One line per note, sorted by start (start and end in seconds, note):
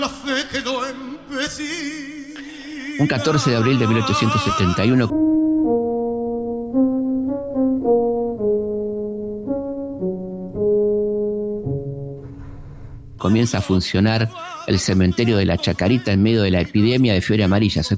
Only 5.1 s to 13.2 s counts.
5.10 5.64 D#4
5.64 6.73 A#3
6.73 7.27 C4
7.27 7.54 C#4
7.54 7.81 C4
7.84 8.38 A#3
8.38 9.46 G#3
9.46 9.99 C#4
9.99 10.54 F#3
10.54 11.63 G#3
11.65 12.19 C#3